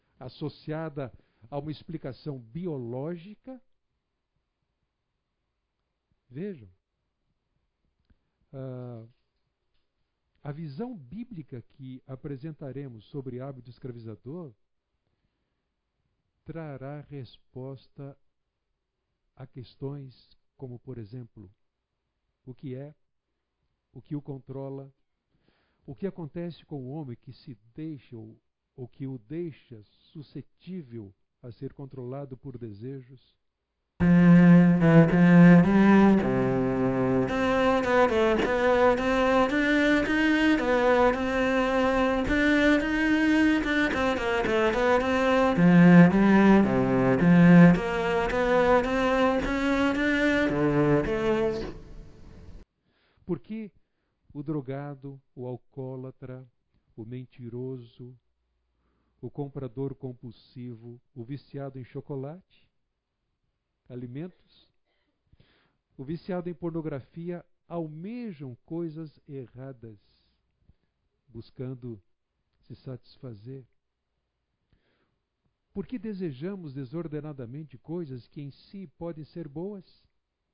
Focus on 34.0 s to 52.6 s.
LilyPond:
\new Staff \with { instrumentName = "cello" } { \time 4/4 \tempo 4 = 109 f4. e8 f4 g4 | c2 c'4 b8 a8 | b4 c'4 d'4 dis'4 | b4 c'2 d'4 |
dis'4. d'8 c'8 ais8 a8 b8 | c'4 f4 g4 c4 | f4 ais4 b4 c'4 | cis'4 d'4 d4 a4 | }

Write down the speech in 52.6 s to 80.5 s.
por que o drogado, o alcoólatra, o mentiroso, o comprador compulsivo, o viciado em chocolate, alimentos, o viciado em pornografia almejam coisas erradas, buscando se satisfazer. Porque desejamos desordenadamente coisas que em si podem ser boas,